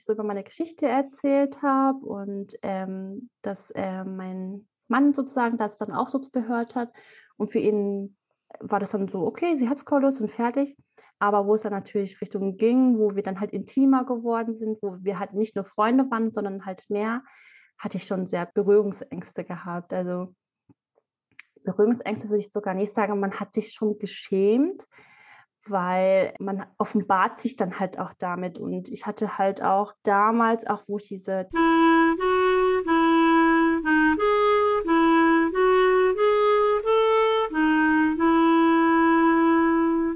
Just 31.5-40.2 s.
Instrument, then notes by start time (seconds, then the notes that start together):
clarinet
31.53 E4
32.17 F#4
32.84 E4
33.82 D#4
34.16 G#4
34.84 E4
35.51 F#4
36.14 G#4
36.83 A4
37.50 D#4
38.16 E4